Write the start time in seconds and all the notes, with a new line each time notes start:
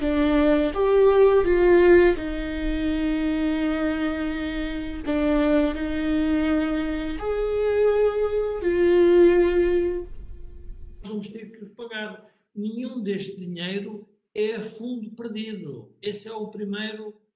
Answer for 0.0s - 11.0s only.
0.00 D4
0.74 G4
1.44 F4
2.16 D#4
5.06 D4
5.74 D#4
7.19 G#4
8.61 F4